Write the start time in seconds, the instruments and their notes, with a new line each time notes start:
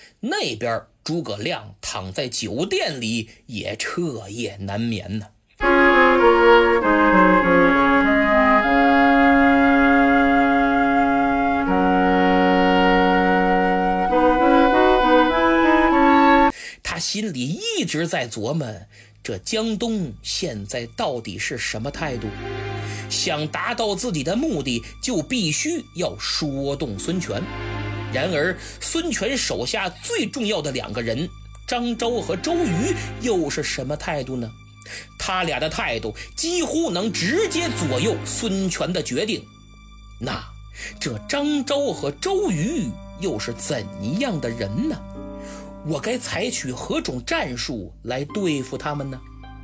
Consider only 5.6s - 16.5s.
5.60 bassoon C#4, clarinet F4, oboe G#4, flute C#5
5.92 bassoon C4
6.18 bassoon A#3, oboe A#4
6.80 bassoon G#3, clarinet D#4, oboe G#4, flute C5
7.11 bassoon F#3
7.41 bassoon F3, clarinet C#4, flute C#5
7.72 bassoon C#3
8.03 bassoon G#3, flute D#5
8.30 clarinet C4
8.62 bassoon C#3, clarinet C#4, flute F5
11.66 bassoon F#3, oboe A#4, flute F#5
14.08 bassoon B3, clarinet D#4, oboe B4
14.38 bassoon C#4, clarinet E4
14.71 bassoon D#4, clarinet F#4
14.99 bassoon B3, clarinet D#4
15.28 bassoon E4, clarinet E4, flute G#5
15.63 bassoon D#4
15.90 bassoon C#4, oboe C#5, flute A5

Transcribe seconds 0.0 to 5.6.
那边诸葛亮躺在酒店里也彻夜难眠呢。